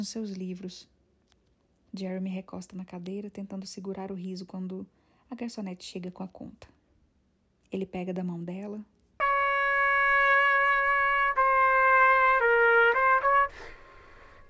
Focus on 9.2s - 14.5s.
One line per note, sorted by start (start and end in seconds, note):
9.20 11.34 C#5
11.36 12.40 C5
12.40 12.94 A#4
12.94 13.20 C5
13.22 13.49 C#5